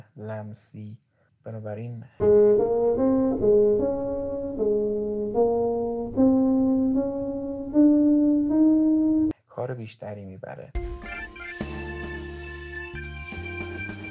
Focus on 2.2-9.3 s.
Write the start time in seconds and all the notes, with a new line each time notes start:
2.20 G#3
2.58 A#3
2.97 C4
3.40 G#3
3.78 C#4
4.57 G#3
5.34 A#3
6.16 C4
6.94 C#4
7.73 D4
8.49 D#4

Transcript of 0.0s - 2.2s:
لمسی بنابراین